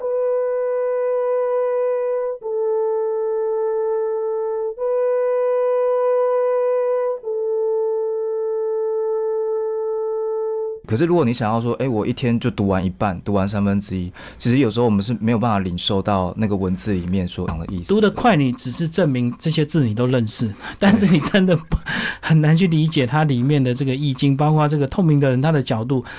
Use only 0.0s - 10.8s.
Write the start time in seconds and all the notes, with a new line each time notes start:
0.00 B4
2.41 A4
4.77 B4
7.23 A4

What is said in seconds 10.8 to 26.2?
可是如果你想要说，哎，我一天就读完一半，读完三分之一，其实有时候我们是没有办法领受到那个文字里面所讲的意思。读得快，你只是证明 这些字你都认识， 但是你真的很难去理解它里面的这个意境，包括这个透明的人他的角度，